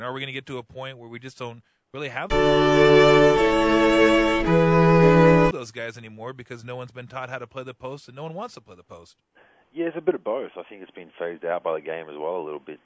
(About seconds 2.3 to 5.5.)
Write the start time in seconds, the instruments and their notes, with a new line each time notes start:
2.30 cello D3, viola F#4, violin A4 D5
3.36 cello A3, viola E4, violin C#5
4.44 cello E3, violin G#4 B4
5.00 viola D4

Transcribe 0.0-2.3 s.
And are we going to get to a point where we just don't really have